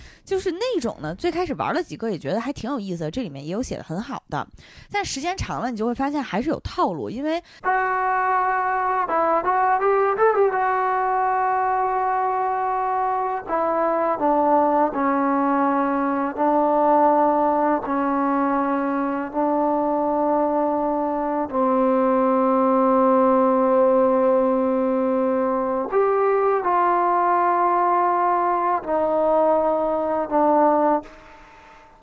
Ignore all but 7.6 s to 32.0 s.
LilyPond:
\new Staff \with { instrumentName = "trombone" } { \time 4/4 \tempo 4 = 82 fis'2 e'8 fis'8 g'8 a'16 g'16 | fis'1 | e'4 d'4 cis'2 | d'2 cis'2 |
d'2. c'4~ | c'1~ | c'4 g'4 f'2~ | f'4 dis'2 d'4 | }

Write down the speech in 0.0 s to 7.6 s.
就是那种呢，最开始玩了几个也觉得还挺有意思，这里面也有写的很好的，但时间长了，你就会发现还是有套路，因为